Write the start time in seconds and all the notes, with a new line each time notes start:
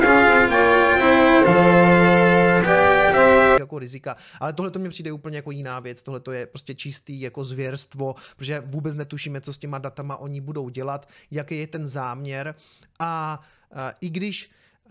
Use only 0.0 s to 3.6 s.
0.00 C#4 F4 G#4 F5
0.27 C4
0.49 A#3 C#5 G5
0.95 C4 E4 C5
1.43 F3 A4 F5
2.62 B3 G4 D5 G5
3.12 C4 C5 E5